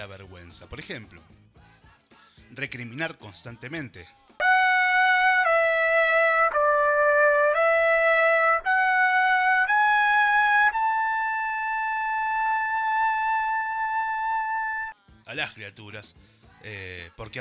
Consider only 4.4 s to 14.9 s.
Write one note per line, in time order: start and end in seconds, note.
4.40 5.45 F#5
5.45 6.50 E5
6.53 7.54 D5
7.54 8.59 E5
8.64 9.67 F#5
9.67 10.72 G#5
10.72 14.92 A5